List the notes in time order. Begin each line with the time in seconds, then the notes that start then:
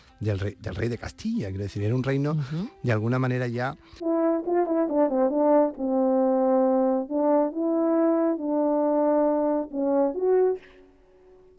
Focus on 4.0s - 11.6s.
4.00 E4
4.46 F4
4.66 E4
4.88 D4
5.09 C4
5.29 D4
5.77 C4
7.09 D4
7.52 E4
8.37 D4
9.71 C#4
10.14 F#4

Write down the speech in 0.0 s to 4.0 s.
del rey, del rey de Castilla, quiero decir, era un reino uh -huh. de alguna manera ya